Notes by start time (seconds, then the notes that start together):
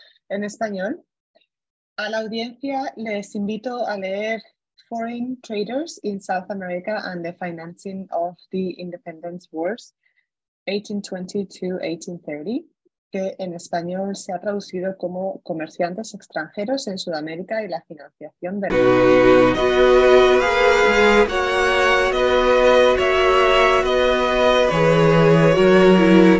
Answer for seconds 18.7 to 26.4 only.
18.70 B2 D#4 F#4 B4
19.54 B3 F#4 B4 D#5
20.39 A#3 G#4 F5
20.86 G#3
21.26 A#3 F#4 C#5 F#5
22.11 B3 B4 D#5
22.97 A#3 C#5 E5
23.83 B3 B4 D#5
24.69 E3 G#4 C#5
25.52 F#3 F#4 A#4
25.97 E4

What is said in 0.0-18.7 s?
en español. A la audiencia les invito a leer Foreign Traders in South America and the Financing of the Independence Wars, 1820-1830, que en español se ha traducido como Comerciantes extranjeros en Sudamérica y la financiación de